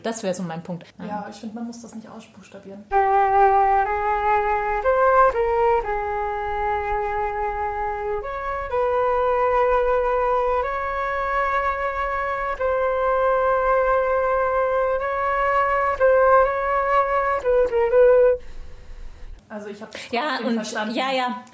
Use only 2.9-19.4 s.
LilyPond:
\new Staff \with { instrumentName = "flute" } { \time 4/4 \tempo 4 = 124 g'2 gis'2 | c''4 ais'4 gis'2~ | gis'2. cis''4 | b'1 |
cis''1 | c''1~ | c''4 cis''2 c''4 | cis''2 b'8 ais'8 b'4 | }